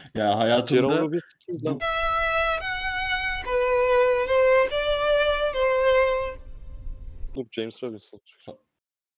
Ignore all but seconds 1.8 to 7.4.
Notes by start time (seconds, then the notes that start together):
1.80 E5
2.60 F#5
3.45 B4
4.26 C5
4.70 D5
5.53 C5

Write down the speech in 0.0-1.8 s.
Ya hayatımda Jerome Robinson kim lan?